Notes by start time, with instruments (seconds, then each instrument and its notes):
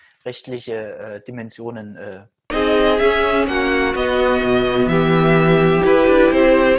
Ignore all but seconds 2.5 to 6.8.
2.50 cello C4, viola D#4, violin G#4 D#5
2.98 cello C#4, viola C#4, violin E5
3.47 cello A#3, violin F#4 F#5
3.94 cello B3, viola B3, violin D#5
4.42 cello B2
4.86 cello E3, violin G4 E5
5.81 viola E4, cello E4, violin B4
6.07 cello D4
6.31 cello C4, violin C5